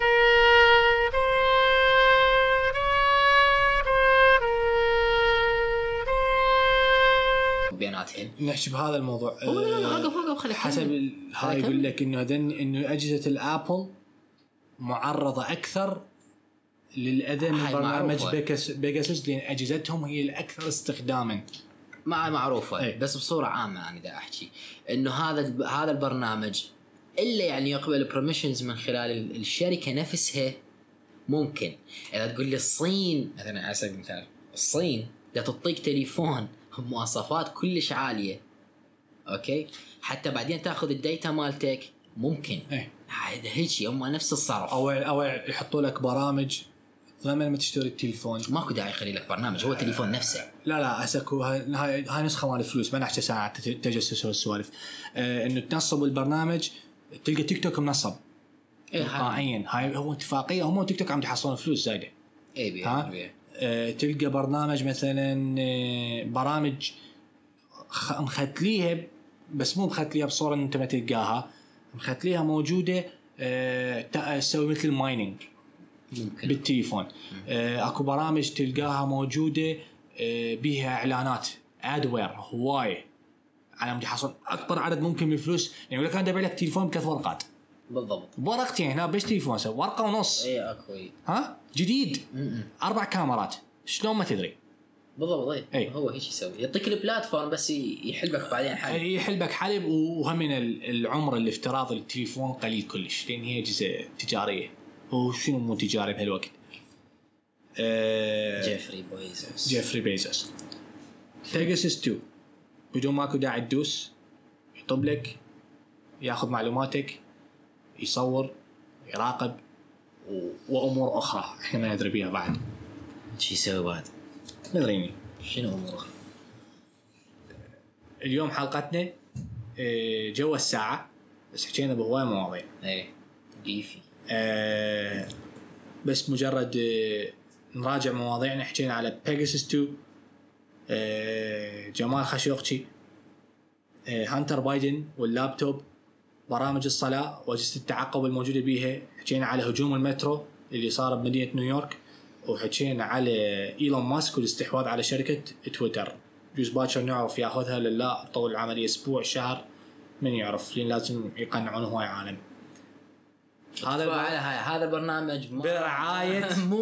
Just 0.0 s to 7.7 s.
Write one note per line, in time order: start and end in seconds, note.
0.00 1.10 A#4
1.12 2.73 C5
2.73 3.83 C#5
3.85 4.40 C5
4.40 6.05 A#4
6.06 7.71 C5